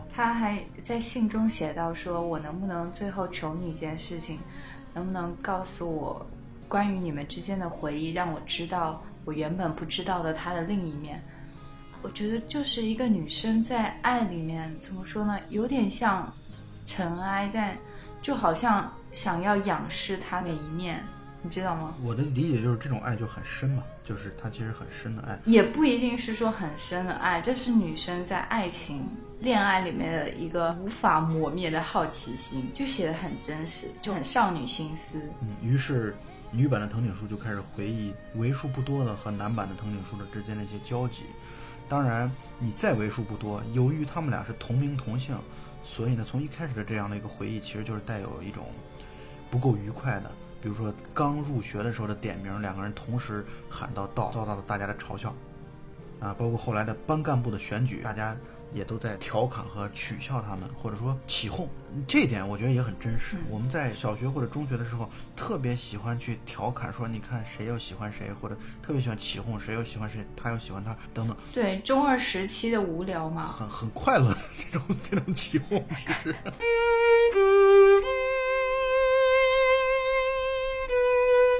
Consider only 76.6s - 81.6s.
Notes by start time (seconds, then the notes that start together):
76.60 A#4
77.33 G4
78.02 C5
80.88 B4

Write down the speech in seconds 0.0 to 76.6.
他还在信中写到：“说我能不能最后求你一件事情，能不能告诉我关于你们之间的回忆，让我知道我原本不知道的他的另一面？”我觉得就是一个女生在爱里面怎么说呢？有点像尘埃，但就好像想要仰视他的一面。你知道吗？我的理解就是这种爱就很深嘛，就是它其实很深的爱，也不一定是说很深的爱，这是女生在爱情、恋爱里面的一个无法磨灭的好奇心，就写的很真实，就很少女心思。嗯，于是女版的藤井树就开始回忆为数不多的和男版的藤井树的之间的一些交集。当然，你再为数不多，由于他们俩是同名同姓，所以呢，从一开始的这样的一个回忆，其实就是带有一种不够愉快的。比如说刚入学的时候的点名，两个人同时喊到“到”，遭到了大家的嘲笑，啊，包括后来的班干部的选举，大家也都在调侃和取笑他们，或者说起哄。这一点我觉得也很真实。我们在小学或者中学的时候，特别喜欢去调侃说，你看谁又喜欢谁，或者特别喜欢起哄，谁又喜欢谁，他又喜欢他，等等。对，中二时期的无聊嘛，很很快乐的这种这种起哄，其实。